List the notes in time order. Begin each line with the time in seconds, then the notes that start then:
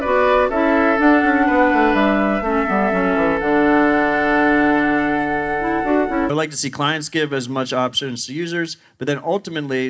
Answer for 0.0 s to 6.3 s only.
0.00 B3 F#4 B4 D5
0.49 C#4 E4 A4 E5
0.97 D4 F#5
1.23 C#4
1.46 B3 B4
1.72 A3
1.93 G3 E5
2.41 A3 C#4 A4
2.67 G3 B3
2.91 F#3 C#4
3.15 E3
3.39 D3 D4 F#5
5.59 E4
5.83 D4 F#4
6.07 C#4 E4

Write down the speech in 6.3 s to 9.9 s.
would like to see clients give as much options to users. But then ultimately,